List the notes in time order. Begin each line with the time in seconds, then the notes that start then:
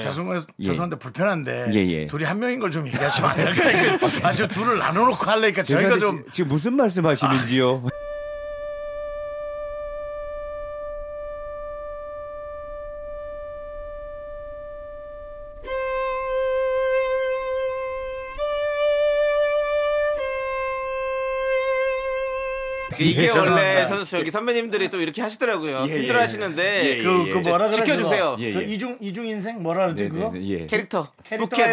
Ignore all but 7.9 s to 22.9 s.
7.90 D5
15.66 C5
18.37 D5
20.17 C5